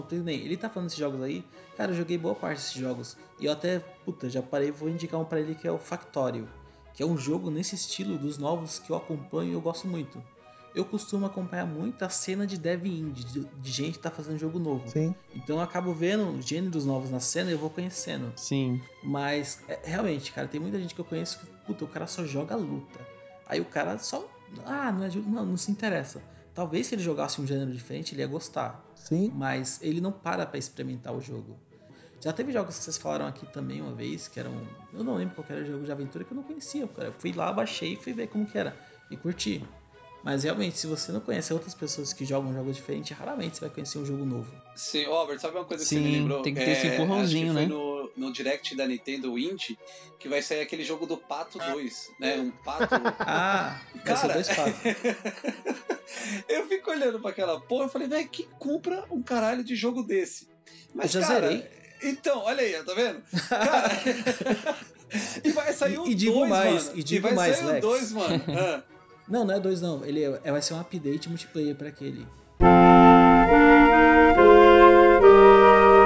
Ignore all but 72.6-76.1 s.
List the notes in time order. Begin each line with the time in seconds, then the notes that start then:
72.60 F3 C4 A4 F5
73.46 A#3 D4 A#4
73.89 D#4
74.34 G#3 F4 C5
75.19 G3 G4 A#4 D#5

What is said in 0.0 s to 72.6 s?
Porque, nem, ele tá falando desses jogos aí, cara, eu joguei boa parte desses jogos. E eu até, puta, já parei vou indicar um pra ele que é o Factorio. Que é um jogo nesse estilo dos novos que eu acompanho e eu gosto muito. Eu costumo acompanhar muito a cena de dev indie, de, de gente que tá fazendo jogo novo. sim. Então eu acabo vendo gêneros novos na cena e eu vou conhecendo. Sim. Mas, é, realmente, cara, tem muita gente que eu conheço que, puta, o cara só joga luta. Aí o cara só. Ah, não é jogo. Não, não se interessa. Talvez se ele jogasse um gênero diferente, ele ia gostar. Sim. Mas ele não para pra experimentar o jogo. Já teve jogos que vocês falaram aqui também uma vez, que eram. Eu não lembro qual era o jogo de aventura que eu não conhecia, cara. Eu fui lá, baixei e fui ver como que era. E curti. Mas realmente, se você não conhece outras pessoas que jogam jogos diferentes, raramente você vai conhecer um jogo novo. Sim, Robert, sabe uma coisa que Sim, você me lembrou? tem que ter esse É, empurrãozinho, acho que né? No, no direct da Nintendo Indie, que vai sair aquele jogo do Pato 2, né? Um pato. Ah, vai ser Cara, dois patos. eu fico olhando pra aquela porra e falei, velho, quem compra um caralho de jogo desse? Mas, Eu já cara, zerei. Então, olha aí, tá vendo? Cara, e vai sair o E- e digo 2, mais, mano. e digo vai mais, sair Lex. 2, mano. Ah, Não, não é dois não. Ele é, é- vai ser um update multiplayer pra aquele.